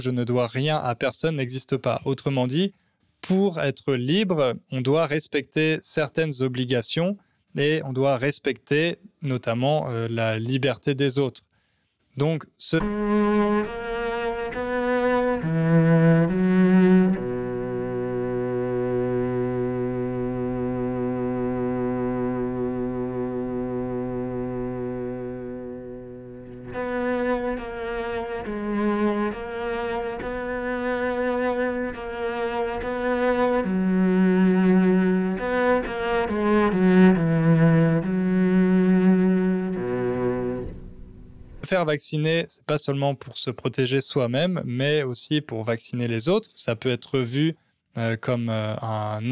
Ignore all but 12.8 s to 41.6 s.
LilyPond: \new Staff \with { instrumentName = "cello" } { \time 4/4 \tempo 4 = 69 gis4 ais4 b4 e4 | fis4 b,2.~ | b,1~ | b,1 |
b4 ais4 gis4 ais4 | b2 ais4 b4 | fis2 b8 ais8 gis8 fis8 | e4 fis2 b,4 | }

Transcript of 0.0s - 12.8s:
je ne dois rien à personne n'existe pas. Autrement dit, pour être libre, on doit respecter certaines obligations et on doit respecter notamment euh, la liberté des autres. Donc, se